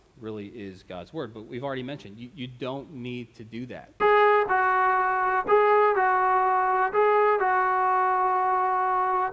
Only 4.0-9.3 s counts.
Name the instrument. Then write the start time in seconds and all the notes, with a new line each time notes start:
trombone
4.00 G#4
4.48 F#4
5.48 G#4
5.95 F#4
6.92 G#4
7.39 F#4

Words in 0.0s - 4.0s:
really is God's Word. But we've already mentioned, you, you don't need to do that.